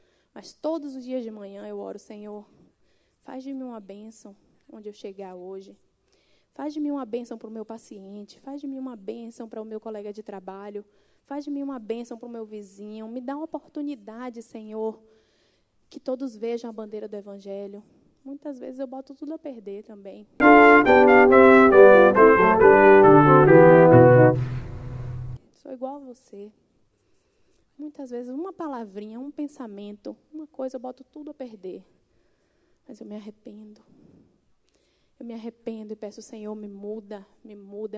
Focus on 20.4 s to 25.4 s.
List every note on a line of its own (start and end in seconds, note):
20.40 20.83 D4
20.40 20.85 F4
20.40 20.83 A4
20.40 20.84 F5
20.83 21.29 B3
20.83 21.28 D4
20.83 21.92 G4
20.83 21.06 G5
21.07 21.28 F5
21.28 21.70 C4
21.28 21.71 C4
21.28 21.71 E5
21.70 22.15 G3
21.70 22.14 B3
21.70 22.14 D5
21.93 22.14 F4
22.15 22.37 A3
22.15 22.39 C4
22.15 22.36 E4
22.15 22.58 C5
22.36 22.58 F#3
22.36 22.60 A3
22.36 22.79 A4
22.59 23.03 G3
22.59 23.25 D4
22.59 23.03 B4
22.81 23.23 G4
23.03 23.46 D3
23.03 23.46 A4
23.23 23.47 C4
23.23 23.67 F#4
23.46 23.89 E3
23.46 24.34 B3
23.46 23.90 G4
23.69 24.13 E4
23.91 24.35 B2
23.91 24.34 F#4
24.15 24.37 D#4